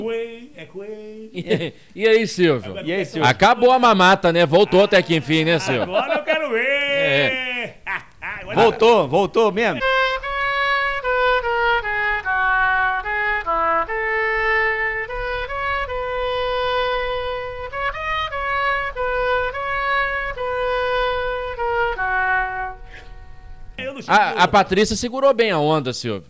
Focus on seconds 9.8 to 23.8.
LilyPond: \new Staff \with { instrumentName = "oboe" } { \time 4/4 \tempo 4 = 148 c''4 cis''2 b'4 | ais'4 gis'4 fis'2 | gis'4 e'4 a'2~ | a'4 b'4 cis''4 b'4~ |
b'2.~ b'8 cis''8 | dis''4 cis''4. b'4. | cis''2 b'2~ | b'4 ais'4 fis'2 | }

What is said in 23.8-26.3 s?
Seguro. A, a Patrícia segurou bem a onda, Silvio.